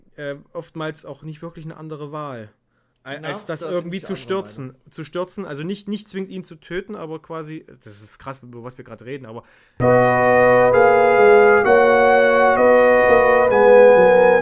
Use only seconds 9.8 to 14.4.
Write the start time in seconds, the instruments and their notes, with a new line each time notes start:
9.80 tuba B3, trombone F#4, horn B4, trumpet D#5
10.72 tuba A#3, trombone G#4, trumpet F5
11.16 tuba G#3
11.63 tuba A#3, trombone F#4, horn C#5, trumpet F#5
12.56 tuba B3, horn B4, trumpet D#5
13.08 tuba A#3
13.50 tuba G#3, trombone B3, trumpet G#5
13.95 tuba F#3, horn A#4